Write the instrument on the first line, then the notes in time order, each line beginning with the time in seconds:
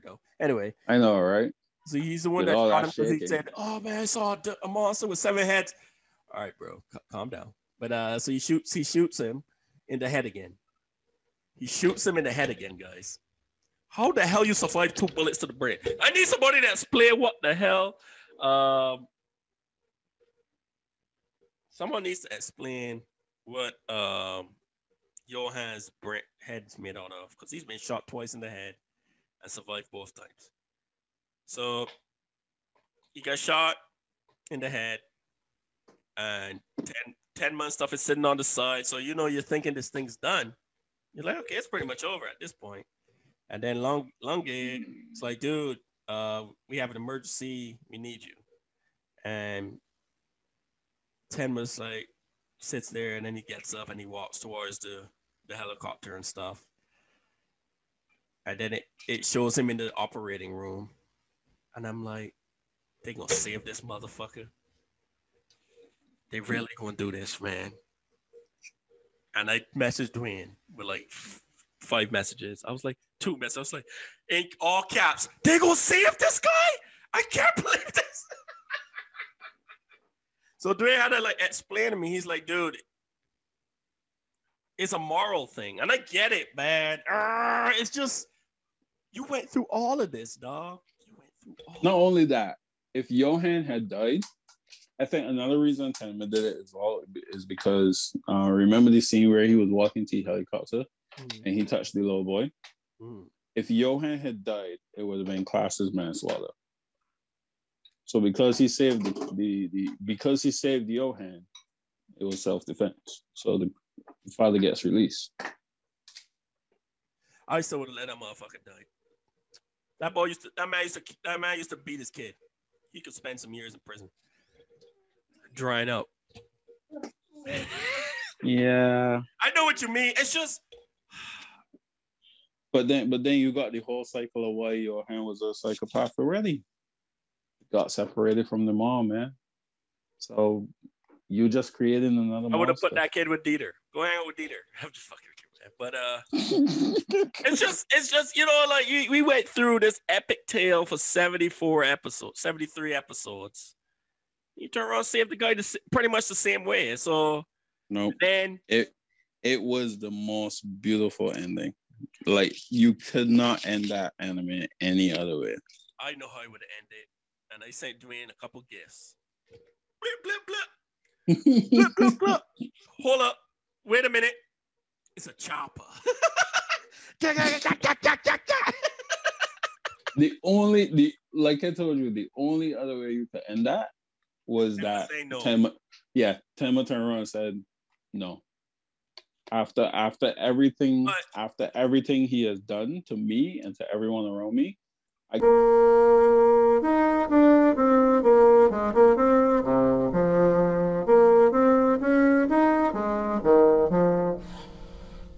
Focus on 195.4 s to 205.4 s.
bassoon
195.40 A#3
196.81 D#4
197.29 D4
197.75 C4
198.22 A#3
198.70 G#3
198.94 A#3
199.15 C4
199.63 C3
200.12 F3
201.05 A#3
201.51 C4
202.00 C#4
202.49 D#4
202.93 G#3
203.43 D#3
203.89 F3